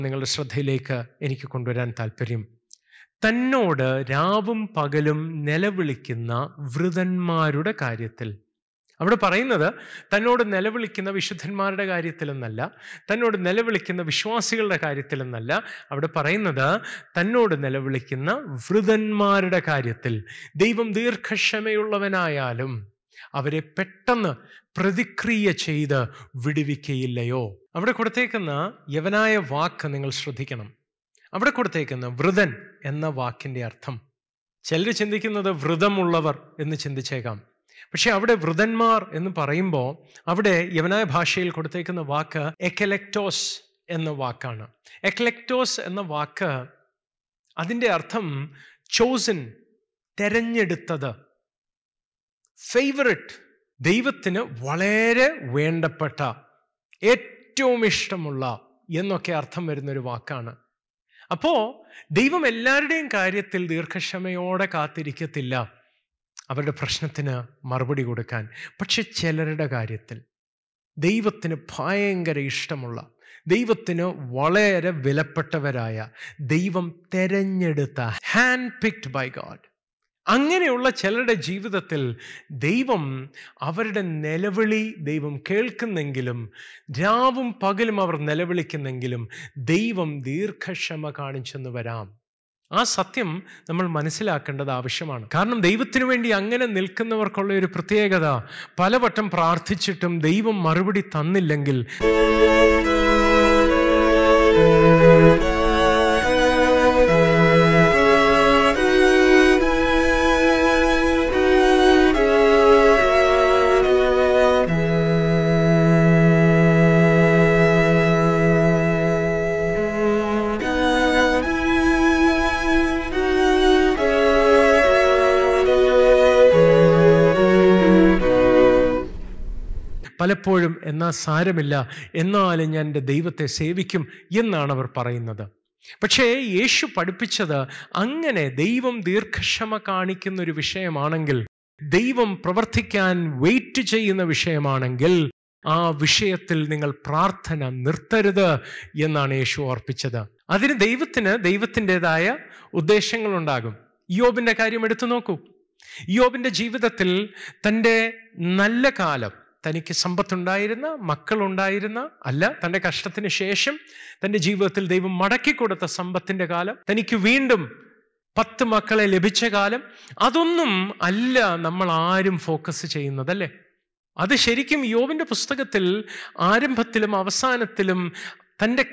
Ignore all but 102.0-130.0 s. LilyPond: <<
  \new Staff \with { instrumentName = "violin" } { \time 4/4 \tempo 4 = 71 cis''4 e''4 cis''4 b'4 | fis''2 e''2 | fis''4 gis''2 fis''4 | e''2 dis''4 e''4~ |
e''1~ | e''2 fis''4 gis''4~ | gis''4 fis''4 e''2 | dis''4 cis''2 b'4 | }
  \new Staff \with { instrumentName = "violin" } { \time 4/4 a'4 b'4. a'4 gis'8 | cis''4 b'2 cis''4 | b'1 | cis''2 b'2~ |
b'1~ | b'1~ | b'2 cis''2 | b'2 ais'4 fis'4 | }
  \new Staff \with { instrumentName = "viola" } { \time 4/4 e'1~ | e'4 dis'4 gis'2 | fis'4 e'2 fis'4 | gis'4 fis'2 gis'4~ |
gis'1~ | gis'2 dis'4 e'4~ | e'4 fis'4 gis'4 fis'4~ | fis'4 gis'4 fis'8 e'8 dis'4 | }
  \new Staff \with { instrumentName = "cello" } { \time 4/4 a4 gis4 a4 e4 | a4 b4 e4 cis'4 | dis'4 e'2 dis'4 | cis'4 ais4 b4 e4~ |
e1~ | e4 gis4 b4 e'4~ | e'4 dis'4 cis'4 ais4 | b4 e4 fis4 b,4 | }
>>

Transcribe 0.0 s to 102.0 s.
നിങ്ങളുടെ ശ്രദ്ധയിലേക്ക് എനിക്ക് കൊണ്ടുവരാൻ താല്പര്യം തന്നോട് രാവും പകലും നിലവിളിക്കുന്ന വൃതന്മാരുടെ കാര്യത്തിൽ. അവിടെ പറയുന്നത് തന്നോട് നിലവിളിക്കുന്ന വിശുദ്ധന്മാരുടെ കാര്യത്തിലെന്നല്ല തന്നോട് നിലവിളിക്കുന്ന വിശ്വാസികളുടെ കാര്യത്തിലെന്നല്ല. അവിടെ പറയുന്നത് തന്നോട് നിലവിളിക്കുന്ന വൃതന്മാരുടെ കാര്യത്തിൽ. ദൈവം ദീർഘക്ഷമയുള്ളവനായാലും അവരെ പെട്ടെന്ന് പ്രതിക്രിയ ചെയ്ത് വിടുവിക്കയില്ലയോ. അവിടെ കൊടുത്തേക്കുന്ന യവനായ വാക്ക് നിങ്ങൾ ശ്രദ്ധിക്കണം. അവിടെ കൊടുത്തേക്കുന്ന വൃതൻ എന്ന വാക്കിന്റെ അർത്ഥം. ചിലർ ചിന്തിക്കുന്നത് വ്രതമുള്ളവർ എന്ന് ചിന്തിച്ചേക്കാം. പക്ഷെ അവിടെ വൃതന്മാർ എന്ന് പറയുമ്പോൾ അവിടെ യവനായ ഭാഷയിൽ കൊടുത്തേക്കുന്ന വാക്ക് എക്കലക്ടോസ് എന്ന വാക്കാണ്. എക്ലക്ടോസ് എന്ന വാക്ക് അതിന്റെ അർത്ഥം ചോസൻ തെരഞ്ഞെടുത്തത് ഫേവറിറ്റ് ദൈവത്തിന് വളരെ വേണ്ടപ്പെട്ട ഏറ്റവും ഇഷ്ടമുള്ള എന്നൊക്കെ അർത്ഥം വരുന്നൊരു വാക്കാണ്. അപ്പോ ദൈവം എല്ലാവരുടെയും കാര്യത്തിൽ ദീർഘക്ഷമയോടെ കാത്തിരിക്കത്തില്ല അവരുടെ പ്രശ്നത്തിന് മറുപടി കൊടുക്കാൻ. പക്ഷെ ചിലരുടെ കാര്യത്തിൽ ദൈവത്തിന് ഭയങ്കര ഇഷ്ടമുള്ള ദൈവത്തിന് വളരെ വിലപ്പെട്ടവരായ ദൈവം തെരഞ്ഞെടുത്ത ഹാൻഡ് പിക്ഡ് ബൈ ഗാഡ് അങ്ങനെയുള്ള ചിലരുടെ ജീവിതത്തിൽ ദൈവം അവരുടെ നിലവിളി ദൈവം കേൾക്കുന്നെങ്കിലും രാവും പകലും അവർ നിലവിളിക്കുന്നെങ്കിലും ദൈവം ദീർഘക്ഷമ കാണിച്ചെന്ന് വരാം. ആ സത്യം നമ്മൾ മനസ്സിലാക്കേണ്ടത് ആവശ്യമാണ്. കാരണം ദൈവത്തിനു വേണ്ടി അങ്ങനെ നിൽക്കുന്നവർക്കുള്ള ഒരു പ്രത്യേകത പലവട്ടം പ്രാർത്ഥിച്ചിട്ടും ദൈവം മറുപടി തന്നില്ലെങ്കിൽ